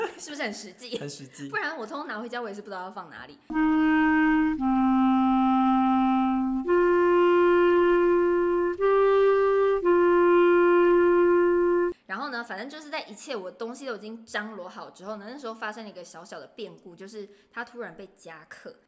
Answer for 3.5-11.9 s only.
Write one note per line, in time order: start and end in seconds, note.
3.50 4.55 D#4
4.56 6.64 C4
6.64 8.75 F4
8.78 9.82 G4
9.82 11.92 F4